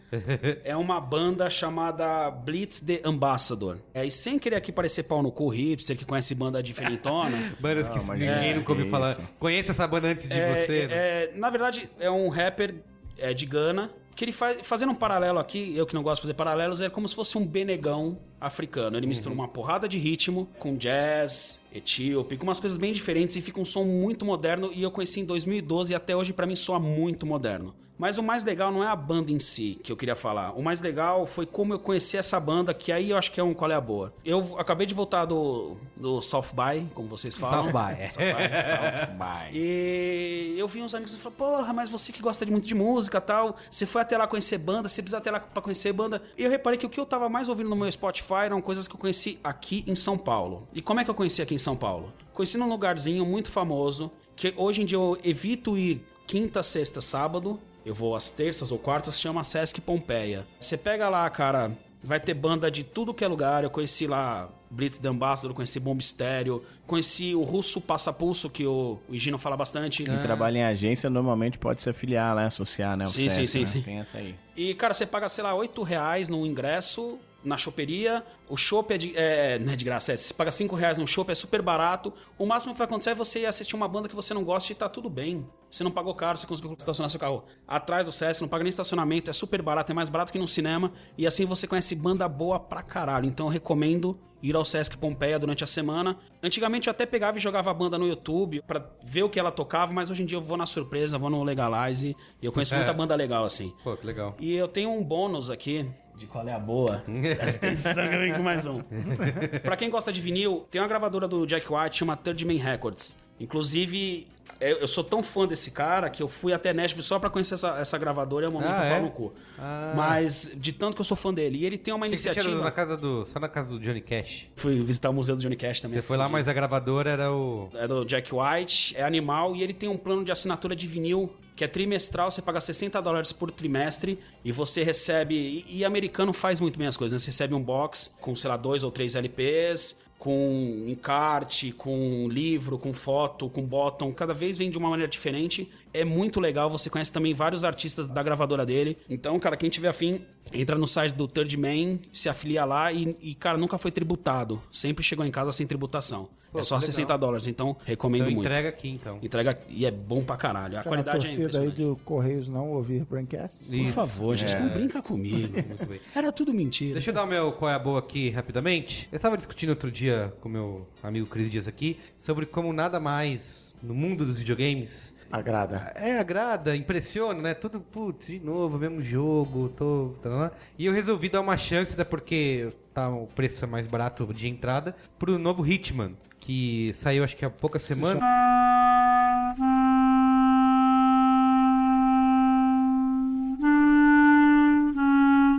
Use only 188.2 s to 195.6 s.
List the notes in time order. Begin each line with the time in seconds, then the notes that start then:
188.20 B3
189.57 C4
193.59 D4
194.93 C#4